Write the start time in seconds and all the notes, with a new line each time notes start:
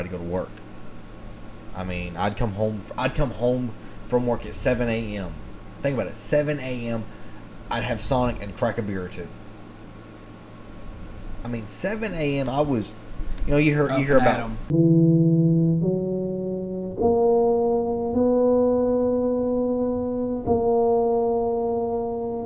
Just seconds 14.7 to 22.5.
14.70 E3
15.81 F#3
17.00 A#3
18.14 B3
20.45 A#3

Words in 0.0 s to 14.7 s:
I had to go to work. I mean, I'd come home. I'd come home from work at seven a.m. Think about it, seven a.m. I'd have Sonic and crack a beer or two. I mean, seven a.m. I was, you know, you hear you hear and at about 'em.